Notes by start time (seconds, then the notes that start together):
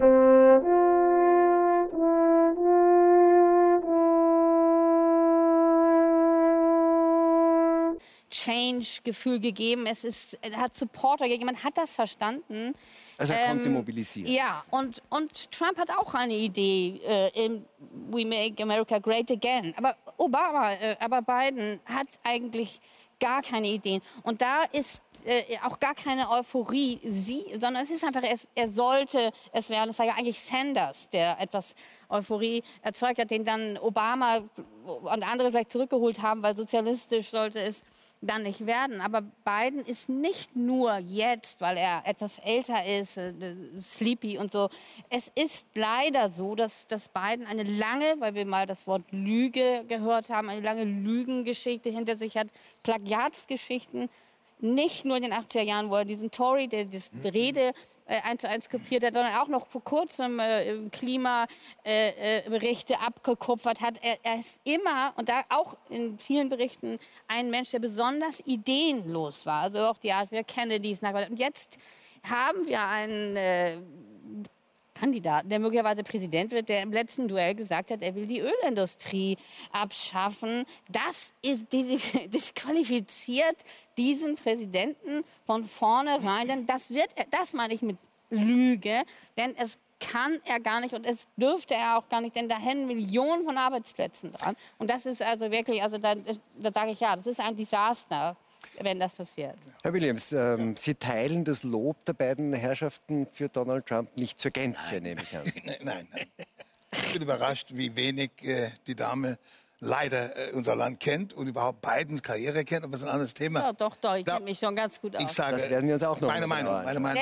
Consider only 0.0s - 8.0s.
0.00 C4
0.61 F4
1.92 E4
2.55 F4
3.81 E4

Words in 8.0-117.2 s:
Change-Gefühl gegeben. Es ist, er hat Supporter gegeben, man hat das verstanden. Also er ähm, konnte mobilisieren. Ja, und, und Trump hat auch eine Idee, äh, We Make America Great Again. Aber Obama, äh, aber Biden hat eigentlich gar keine Ideen. Und da ist äh, auch gar keine Euphorie, sie, sondern es ist einfach, es, er sollte es werden. Es war ja eigentlich Sanders, der etwas Euphorie erzeugt hat, den dann Obama und andere vielleicht zurückgeholt haben, weil sozialistisch sollte es dann nicht werden. Aber Biden ist nicht nur jetzt, weil er etwas älter ist, äh, sleepy und so. Es ist leider so, dass, dass Biden eine lange, weil wir mal das Wort Lüge gehört haben, eine lange Lügengeschichte hinter sich hat, Plagiatsgeschichten nicht nur in den 80er Jahren, wo er diesen Tory, der mhm. Rede äh, eins zu eins kopiert hat, sondern auch noch vor kurzem äh, Klimaberichte äh, abgekupfert hat. Er, er, ist immer, und da auch in vielen Berichten, ein Mensch, der besonders ideenlos war. Also auch die Art, wie er Kennedys nachgedacht Und jetzt haben wir einen äh, Kandidaten, der möglicherweise Präsident wird, der im letzten Duell gesagt hat, er will die Ölindustrie abschaffen. Das ist disqualifiziert diesen Präsidenten von vornherein. Denn das wird, das meine ich mit Lüge, denn es kann er gar nicht und es dürfte er auch gar nicht, denn da hängen Millionen von Arbeitsplätzen dran. Und das ist also wirklich, also da, da sage ich ja, das ist ein Desaster wenn das passiert. Herr Williams, ähm, Sie teilen das Lob der beiden Herrschaften für Donald Trump nicht zur Gänze, nein. nehme ich an. nein, nein. Ich bin überrascht, wie wenig äh, die Dame leider äh, unser Land kennt und überhaupt Bidens Karriere kennt, aber das ist ein anderes Thema. Ja, doch, doch, ich kenne mich schon ganz gut aus. Ich sage, das werden wir uns auch noch meine Meinung, meine Meinung.